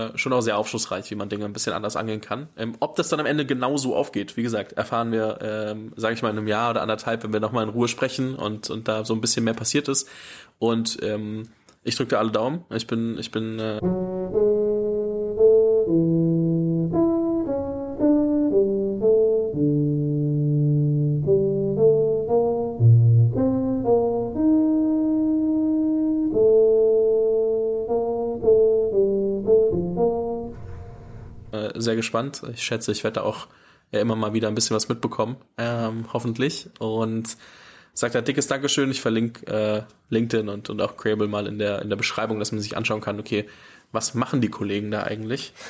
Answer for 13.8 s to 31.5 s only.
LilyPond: \new Staff \with { instrumentName = "tuba" } { \time 4/4 \tempo 4 = 115 fis4 gis2 a4 | e2 e'4 cis'4 | d'4 g4 a4 d4~ | d2~ d16 g4 a8.~ |
a16 ais4 ais,4 c'4 ais8.~ | ais16 dis'2.~ dis'8. | a2. ais4 | a4 g4 a8 f8 ais4 | }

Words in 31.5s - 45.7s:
sehr gespannt. Ich schätze, ich werde da auch ja immer mal wieder ein bisschen was mitbekommen, ähm, hoffentlich. Und sagt er dickes Dankeschön. Ich verlinke äh, LinkedIn und, und auch Crable mal in der, in der Beschreibung, dass man sich anschauen kann, okay, was machen die Kollegen da eigentlich?